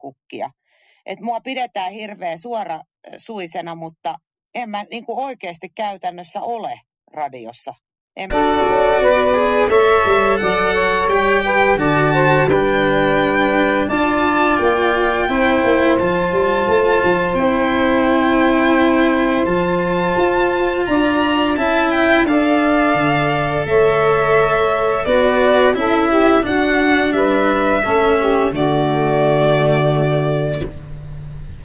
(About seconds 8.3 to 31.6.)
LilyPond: <<
  \new Staff \with { instrumentName = "violin" } { \time 4/4 \tempo 4 = 86 d''2 e''4 fis''4 | g''4 a''4 g''2 | a''4 g''2 a''4~ | a''4 g''2. |
a''2 ais''4 a''8 g''8 | f''2 e''2 | d''4 e''4 fis''4 e''4~ | e''4 d''2. | }
  \new Staff \with { instrumentName = "saxophone" } { \time 4/4 a'4 b'4 cis''4 d''8 cis''8~ | cis''8 b'8 d''8 c''8 b'2 | d''2 c''2~ | c''1~ |
c''2 d''4 e''4 | d''2 cis''2 | b'4 a'8 g'8 fis'4 b'4 | a'8 g'8 fis'2. | }
  \new Staff \with { instrumentName = "cello" } { \time 4/4 fis'4. gis'8 a'2 | g'4 fis'4 d'2 | f'2 e'4 f'4~ | f'4 e'2. |
f'2. e'4 | a'1 | fis'4 e'4 d'2 | cis'4 a2. | }
  \new Staff \with { instrumentName = "tuba" } { \time 4/4 d'8 cis'8 b4 a8 g8 fis4 | g4 d4 g2 | d'4 ais4 c'8 ais8 f8 g8 | a8 f8 c'2. |
f4 f'4 d'4 cis'4 | d'4 d4 a2 | b4 cis'4 d'4 g4 | a4 d2. | }
>>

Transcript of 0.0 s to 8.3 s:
kukkia. Että mua pidetään hirveän suora suisena, mutta en mä niin kuin oikeasti käytännössä ole radiossa. En